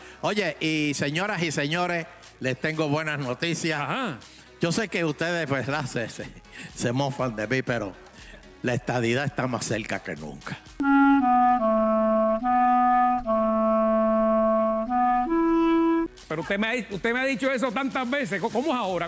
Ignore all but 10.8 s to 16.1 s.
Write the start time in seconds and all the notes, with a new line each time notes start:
10.80 C#4
11.19 B3
11.58 A3
12.40 B3
13.24 A3
14.86 B3
15.26 E4